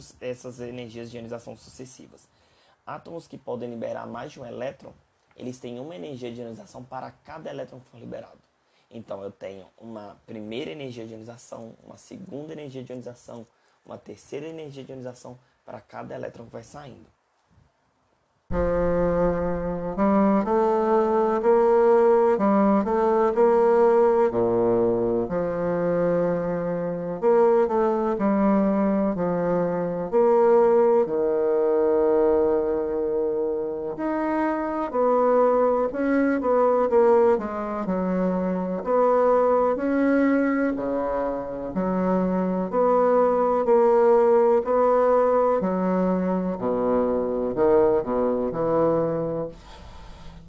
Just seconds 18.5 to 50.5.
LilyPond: \new Staff \with { instrumentName = "bassoon" } { \time 4/4 \tempo 4 = 62 f4. g8 a4 ais4 | g8 a8 ais4 ais,4 f4~ | f4 ais8 a8 g4 f4 | ais4 dis2. |
dis'4 b4 cis'8 b8 ais8 gis8 | fis4 b4 cis'4 cis4 | fis4 b4 ais4 b4 | fis4 b,4 dis8 b,8 e4 | }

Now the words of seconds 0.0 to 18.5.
essas energias de ionização sucessivas? Átomos que podem liberar mais de um elétron, eles têm uma energia de ionização para cada elétron que for liberado. Então eu tenho uma primeira energia de ionização, uma segunda energia de ionização, uma terceira energia de ionização para cada elétron que vai saindo.